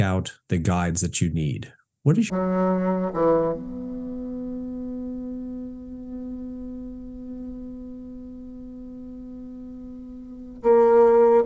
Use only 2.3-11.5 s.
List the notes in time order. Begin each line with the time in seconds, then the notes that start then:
2.30 F#3
3.13 E3
3.53 B3
10.63 A#3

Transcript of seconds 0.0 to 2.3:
out the guides that you need. What is